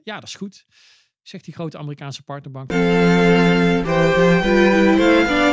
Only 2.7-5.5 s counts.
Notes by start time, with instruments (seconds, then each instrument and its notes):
2.70 cello F3, viola C4, violin A4 F5
3.84 cello E3, viola G4, violin C5 G5
4.16 cello F3
4.42 cello G3, viola F4, violin B4
4.72 viola E4
4.95 cello A3, violin C5 F5
5.26 cello B3, viola D4, violin D5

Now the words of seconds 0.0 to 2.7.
Ja, dat is goed. Zegt die grote Amerikaanse partnerbank.